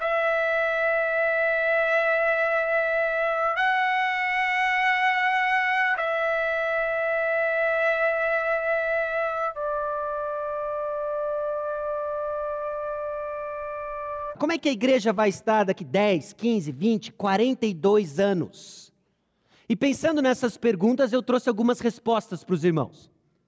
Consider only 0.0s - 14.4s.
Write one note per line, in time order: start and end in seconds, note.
0.00 3.56 E5
3.56 5.96 F#5
5.97 9.55 E5
9.55 14.35 D5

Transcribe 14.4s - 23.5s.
Como é que a igreja vai estar daqui 10, 15, 20, 42 anos? E pensando nessas perguntas, eu trouxe algumas respostas para os irmãos.